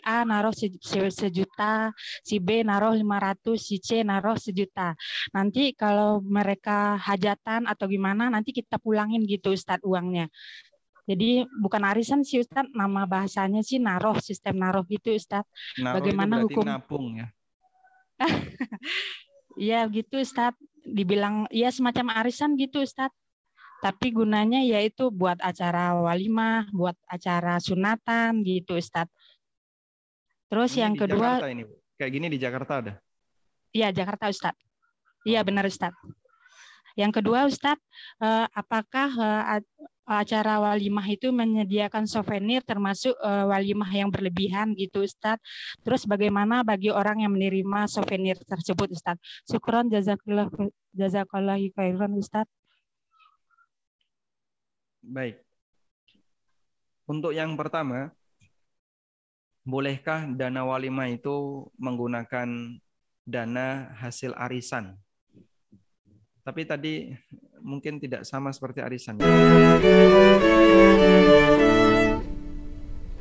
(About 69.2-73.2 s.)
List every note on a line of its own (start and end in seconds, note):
69.20 69.81 E3
69.20 69.78 B3
69.20 69.79 G#4
69.20 69.80 E5
69.78 70.12 F#3
69.78 70.38 F#4
69.78 70.11 A4
69.78 70.40 D5
70.11 70.39 G3
70.11 70.41 B4
70.39 70.69 A3
70.39 71.00 E4
70.39 72.21 A4
70.39 70.97 C#5
70.71 70.99 G3
70.97 71.26 F#3
70.97 72.19 D4
70.97 71.57 D5
71.26 71.56 D3
71.59 72.18 A2
71.59 72.18 E5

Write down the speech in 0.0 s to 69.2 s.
A naruh se sejuta, si B naruh 500, si C naruh sejuta. Nanti kalau mereka hajatan atau gimana nanti kita pulangin gitu Ustadz uangnya. Jadi bukan arisan sih Ustadz, nama bahasanya sih naroh, sistem naroh gitu Ustadz. Naroh Bagaimana itu hukum? Napung ya. Iya gitu Ustadz. Dibilang ya semacam arisan gitu Ustadz. Tapi gunanya yaitu buat acara walimah, buat acara sunatan gitu Ustadz. Terus Ini yang di kedua, Jakarta ini, kayak gini di Jakarta ada. iya Jakarta Ustadz. Iya benar Ustadz. Yang kedua Ustadz, eh, apakah eh, acara walimah itu menyediakan souvenir termasuk eh, walimah yang berlebihan gitu Ustadz. Terus bagaimana bagi orang yang menerima souvenir tersebut Ustadz? Syukron jazakallah jazakallah khairan Ustadz. Baik. Untuk yang pertama, bolehkah dana walimah itu menggunakan dana hasil arisan? Tapi tadi mungkin tidak sama seperti arisan